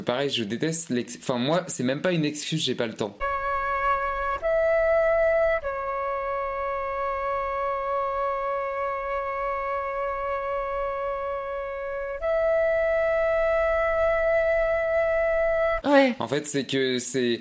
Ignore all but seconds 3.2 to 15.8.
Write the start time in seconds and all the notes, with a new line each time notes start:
3.20 C#5
4.41 E5
5.62 C#5
12.20 E5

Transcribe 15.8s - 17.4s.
Ouais. En fait, c'est que c'est.